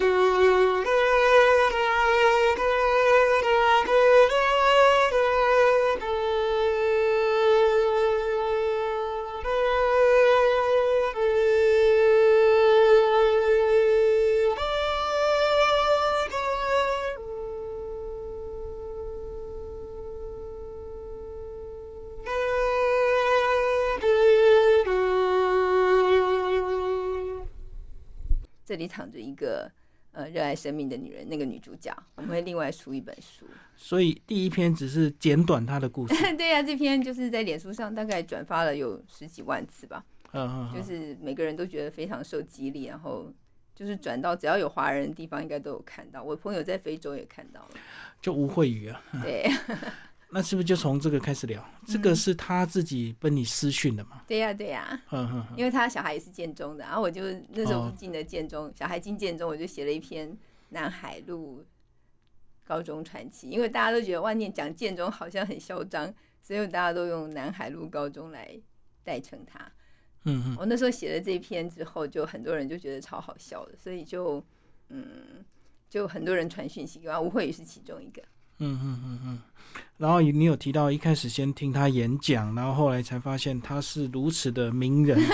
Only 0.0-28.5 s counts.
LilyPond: \new Staff \with { instrumentName = "violin" } { \time 4/4 \tempo 4 = 70 fis'4 b'4 ais'4 b'4 | ais'8 b'8 cis''4 b'4 a'4~ | a'2. b'4~ | b'4 a'2.~ |
a'4 d''2 cis''4 | a'1~ | a'2 b'2 | a'4 fis'2. | }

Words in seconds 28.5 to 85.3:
这里躺着一个呃热爱生命的女人，那个女主角，我们会另外出一本书。所以第一篇只是简短她的故事。对呀，这篇就是在脸书上大概转发了有十几万次吧。就是每个人都觉得非常受激励，然后就是转到只要有华人的地方，应该都有看到。我朋友在非洲也看到了。就吴慧宇啊。对。那是不是就从这个开始聊？这个是他自己跟你私讯的嘛？对呀，对呀。嗯哼，因为他小孩也是建中的，然后我就那时候进的建中，小孩进建中，我就写了一篇南海路高中传奇。因为大家都觉得万念讲建中好像很嚣张，所以大家都用南海路高中来代称他。嗯嗯，我那时候写了这篇之后，就很多人就觉得超好笑的，所以就嗯，就很多人传讯息给我，吴慧宇是其中一个。嗯嗯嗯嗯，然后你有提到一开始先听他演讲，然后后来才发现他是如此的名人。